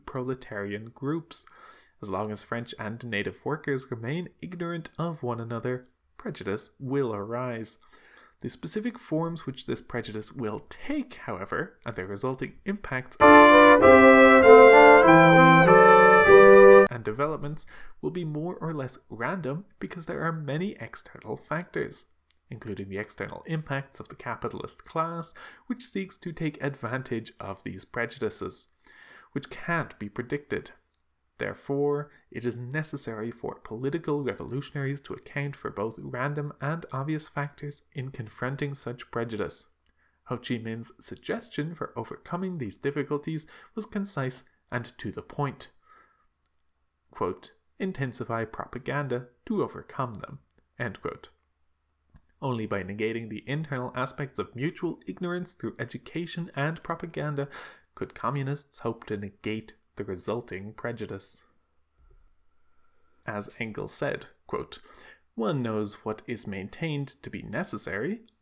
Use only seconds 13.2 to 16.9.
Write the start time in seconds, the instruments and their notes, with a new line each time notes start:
13.20 tuba D4, trombone F4, horn A4, trumpet D5
13.50 horn B4
13.80 tuba C4, trombone G4, horn C5, trumpet E5
14.42 tuba A3, trombone C4, trumpet F5
14.71 trombone D4
15.01 tuba E3, trombone E4, trumpet G5
15.34 trombone C4
15.64 tuba F#3, trombone A4, trumpet D5
16.25 tuba G3, trombone G4, horn B4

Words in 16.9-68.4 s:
and developments will be more or less random because there are many external factors including the external impacts of the capitalist class, which seeks to take advantage of these prejudices, which can't be predicted. Therefore, it is necessary for political revolutionaries to account for both random and obvious factors in confronting such prejudice. Ho Chi Minh's suggestion for overcoming these difficulties was concise and to the point. Quote, intensify propaganda to overcome them. End quote. Only by negating the internal aspects of mutual ignorance through education and propaganda could communists hope to negate the resulting prejudice. As Engels said, quote, one knows what is maintained to be necessary,